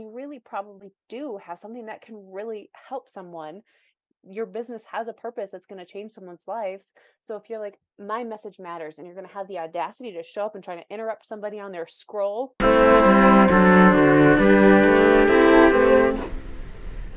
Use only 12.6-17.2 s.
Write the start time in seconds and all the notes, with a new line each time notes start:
12.60 A3 C4 E4 C5
13.04 G3
13.50 F#3 D4 A4
13.92 D3 F#4
14.37 G3 G4 B4
14.84 A3
15.26 C4 E4 A4
15.70 A3 C4 B4
15.89 C5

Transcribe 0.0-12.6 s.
you really probably do have something that can really help someone your business has a purpose that's going to change someone's lives. So if you're like, my message matters, and you're going to have the audacity to show up and try to interrupt somebody on their scroll